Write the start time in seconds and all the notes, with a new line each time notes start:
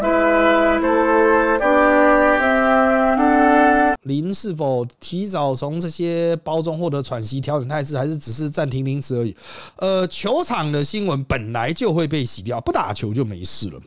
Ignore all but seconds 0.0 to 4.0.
0.00 G#3 E4 B4 E5
0.81 A3 A4 C5
1.59 B3 D4 G4 D5
2.38 C4 E5
3.16 D4 A4 F#5